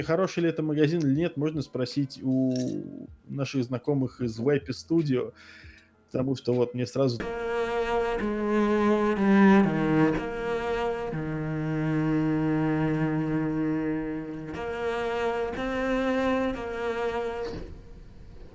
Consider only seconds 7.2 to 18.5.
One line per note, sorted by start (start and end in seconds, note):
7.20 8.18 A#3
8.20 9.17 G#3
9.17 9.64 G3
9.64 10.13 D#3
10.17 11.12 A#3
11.12 14.54 D#3
14.54 15.52 A#3
15.56 16.54 C4
16.54 17.53 A#3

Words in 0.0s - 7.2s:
хороший ли это магазин или нет, можно спросить у наших знакомых из YP Studio, потому что вот мне сразу